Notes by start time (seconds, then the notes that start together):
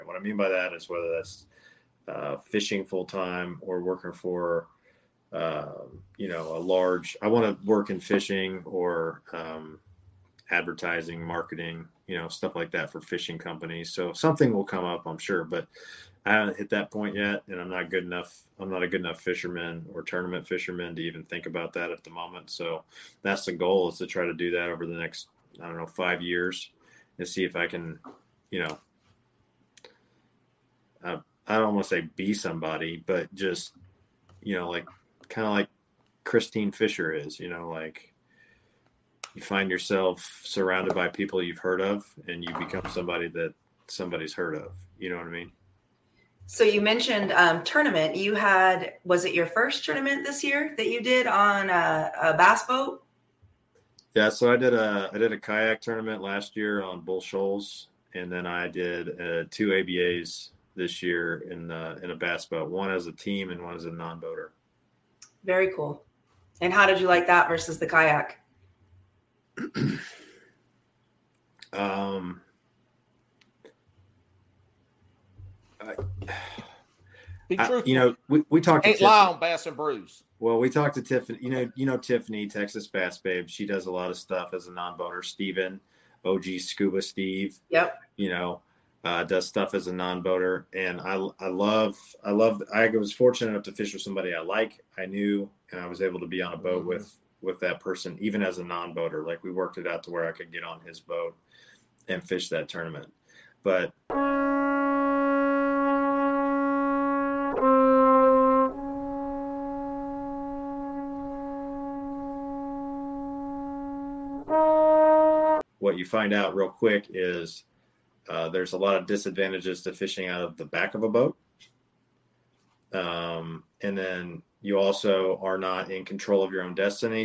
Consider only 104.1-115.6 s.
104.10 C#4
107.57 C4
108.69 C#4
114.49 D#4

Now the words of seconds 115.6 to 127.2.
what you find out real quick is uh, there's a lot of disadvantages to fishing out of the back of a boat. Um, and then you also are not in control of your own destiny.